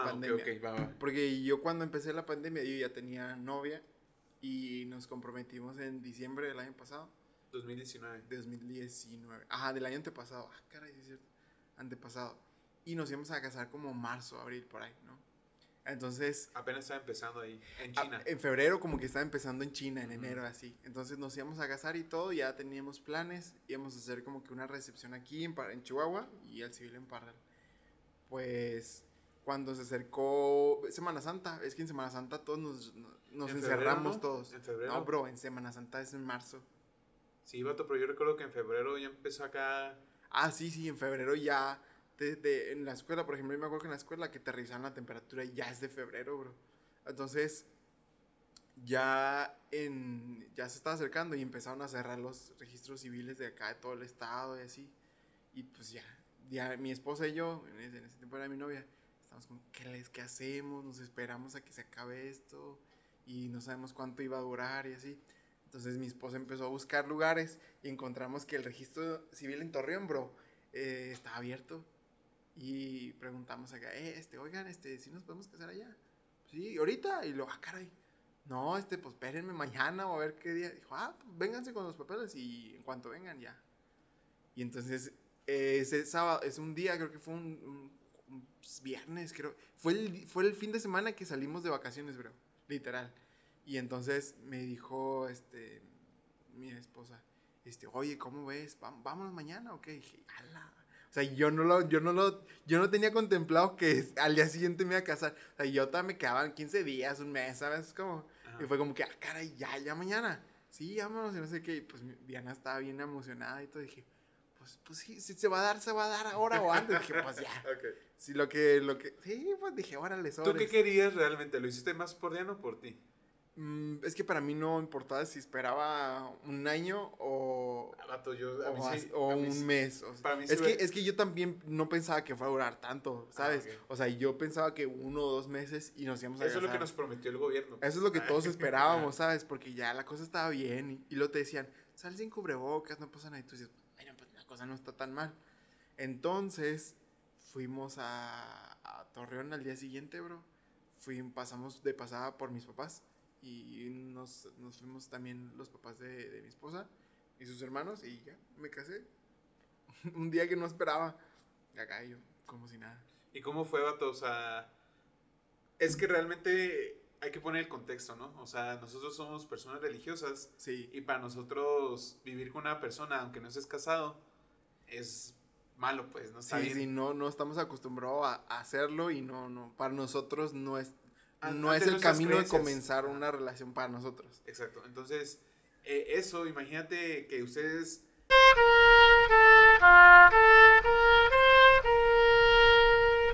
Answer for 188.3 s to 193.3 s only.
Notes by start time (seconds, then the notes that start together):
188.30 C5
188.56 A#4
189.29 A4
189.80 F4
190.31 A4
190.83 A#4
191.30 C5
191.84 A#4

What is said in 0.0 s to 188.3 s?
ok, pandemia. ok, va, va. Porque yo cuando empecé la pandemia, yo ya tenía novia y nos comprometimos en diciembre del año pasado, 2019. de 2019. Ajá, del año antepasado. Ah, caray, es cierto. Antepasado. Y nos íbamos a casar como marzo, abril, por ahí, ¿no? Entonces, Apenas estaba empezando ahí, en China. en febrero como que estaba empezando en China, en Ujú. enero así. Entonces nos íbamos a casar y todo, ya teníamos planes, íbamos a hacer como que una recepción aquí en, en Chihuahua y al civil en Parral. Pues cuando se acercó Semana Santa, es que en Semana Santa todos nos, nos ¿En encerramos febrero, no? todos. ¿En febrero? No, bro, en Semana Santa es en marzo. Sí, vato, pero yo recuerdo que en febrero ya empezó acá. Ah, sí, sí, en febrero ya. de- de- en la escuela, por ejemplo, yo me acuerdo que en la escuela que te revisaban la temperatura ya es de febrero, bro. Entonces, ya en ya se estaba acercando y empezaron a cerrar los registros civiles de acá, de todo el estado y así. Y pues ya, ya mi esposa y yo, en ese, en ese tiempo era mi novia, estamos como, ¿qué, les, ¿qué hacemos? Nos esperamos a que se acabe esto y no sabemos cuánto iba a durar y así. Entonces mi esposa empezó a buscar lugares y encontramos que el registro civil en Torreón, bro, eh, estaba abierto. Y preguntamos acá, eh, este, oigan, este, si nos podemos casar allá? Sí, ahorita. Y luego, ah, caray. No, este, pues espérenme mañana o a ver qué día. Dijo, ah, pues vénganse con los papeles y en cuanto vengan ya. Y entonces, ese sábado, es un día, creo que fue un viernes, creo. Fue el, fue el fin de semana que salimos de vacaciones, bro. Literal. Y entonces me dijo, este, mi esposa, este, oye, ¿cómo ves? ¿Vam- ¿Vámonos mañana o qué? dije, ala. O sea, yo no lo, yo no lo, yo no tenía contemplado que al día siguiente me iba a casar. O sea, yo todavía me quedaban 15 días, un mes, ¿sabes? Como, Ajá. y fue como que, ah, caray, ya, ya mañana. Sí, vámonos, y no sé qué. Y pues Diana estaba bien emocionada y todo. Dije, pues, pues sí, si se va a dar, se va a dar ahora o antes. Dije, pues ya. Ok. Sí, lo que, lo que, sí, pues dije, órale, ¿Tú sobres. qué querías realmente? ¿Lo hiciste más por Diana o por ti? Mm, es que para mí no importaba si esperaba un año o, o, Ah, yo, a o mí sí- o a mí un sí- mes. o sea, para mí sí es, que, me- es que yo también no pensaba que fuera a durar tanto, ¿sabes? Ah, ok. O sea, yo pensaba que uno o dos meses y nos íbamos a Eso es lo que nos prometió el gobierno. Eso es lo que Ah. todos esperábamos, ¿sabes? Porque ya la cosa estaba bien y, y luego te decían, sal sin cubrebocas, no pasa nada. Y tú dices, bueno, pues la cosa no está tan mal. Entonces, fuimos a, Torreón al día siguiente, bro. Fui, pasamos de pasada por mis papás y nos, nos fuimos también los papás de, de mi esposa y sus hermanos y ya, me casé. Un día que no esperaba. Acá yo, como si nada. ¿Y cómo fue, vato? O sea, es que realmente hay que poner el contexto, ¿no? O sea, nosotros somos personas religiosas Sí, y para nosotros vivir con una persona, aunque no estés casado, es malo, pues, no está Sí, bien. sí, no, no estamos acostumbrados a, a hacerlo y no, no, para nosotros no es, An- no es el camino de comenzar una relación para nosotros. Exacto. Entonces, eh, eso, imagínate que ustedes